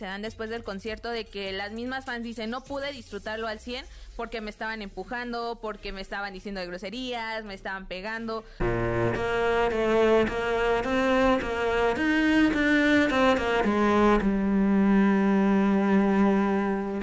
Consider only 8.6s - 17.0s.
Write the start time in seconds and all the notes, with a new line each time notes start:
8.60 A#2
9.15 A#3
9.71 A3
10.28 A#3
10.84 C4
11.41 A#3
11.96 D#4
12.53 D4
13.10 C4
13.37 A#3
13.64 G#3
14.21 G3